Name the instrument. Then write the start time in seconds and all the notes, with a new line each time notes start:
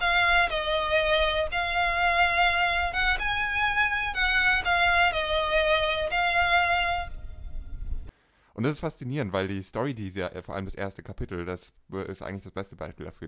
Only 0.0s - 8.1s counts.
violin
0.00 F5
0.49 D#5
1.51 F5
2.93 F#5
3.19 G#5
4.14 F#5
4.65 F5
5.12 D#5
6.10 F5